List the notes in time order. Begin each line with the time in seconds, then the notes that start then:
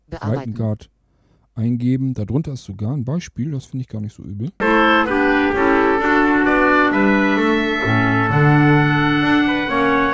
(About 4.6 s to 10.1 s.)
4.60 A3 E4 A4 C5
5.04 B3 D4 G4 B4
5.54 C#4 E4 A4
5.98 D4 F#4
6.45 B3 D5
6.91 G3 B4 E5
7.36 A3 A4
7.83 A2 C#4
8.30 D3 D4 F#5
9.21 D4
9.47 B4
9.67 A#3 C#4 C#5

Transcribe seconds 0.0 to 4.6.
Bearbeiten. Breitengrad eingeben. Darunter ist sogar ein Beispiel, das finde ich gar nicht so übel.